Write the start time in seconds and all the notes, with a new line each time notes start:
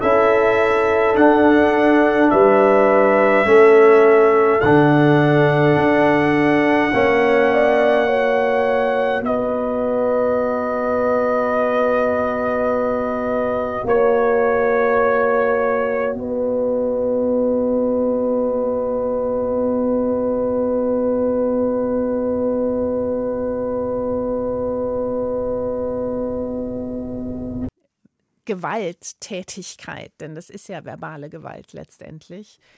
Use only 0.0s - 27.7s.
0.00 C#4 E4 A4 E5
1.15 D4 F#5
2.30 G3 B4 E5
3.44 A3 C#4 A4
4.61 D3 D4 F#5
5.76 D4
6.91 A#3 C#4 C#5
7.53 D5
8.06 F#4 C#5
9.20 B3 B4 D#5
13.85 A#3 C#5
16.13 B3 B4 D#5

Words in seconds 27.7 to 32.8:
Gewalttätigkeit, denn das ist ja verbale Gewalt letztendlich,